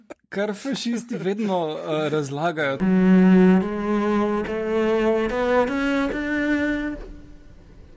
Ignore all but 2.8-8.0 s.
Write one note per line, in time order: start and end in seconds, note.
2.80 3.61 F#3
3.61 4.44 G#3
4.47 5.30 A3
5.30 5.67 B3
5.67 6.09 C#4
6.12 6.95 D4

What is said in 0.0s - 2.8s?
kar fašisti vedno uh, razlagajo.